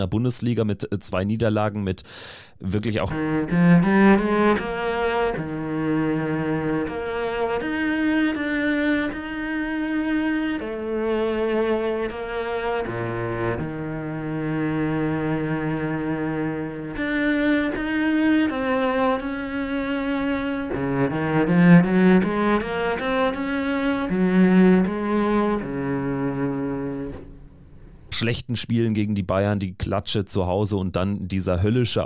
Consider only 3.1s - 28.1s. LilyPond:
\new Staff \with { instrumentName = "cello" } { \time 4/4 \tempo 4 = 80 dis8 f8 g8 gis8 ais4 dis4~ | dis4 ais4 dis'4 d'4 | dis'2 a2 | ais4 ais,4 dis2~ |
dis2~ dis8 d'4 dis'8~ | dis'8 c'4 cis'2 cis8 | dis8 f8 fis8 gis8 ais8 c'8 cis'4 | fis4 gis4 cis2 | }